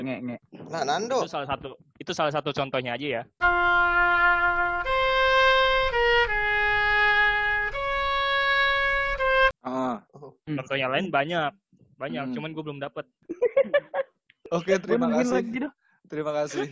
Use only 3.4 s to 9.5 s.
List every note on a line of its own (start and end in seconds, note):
3.40 4.85 F4
4.85 5.92 C5
5.92 6.27 A#4
6.27 7.72 G#4
7.73 9.18 C#5
9.18 9.51 C5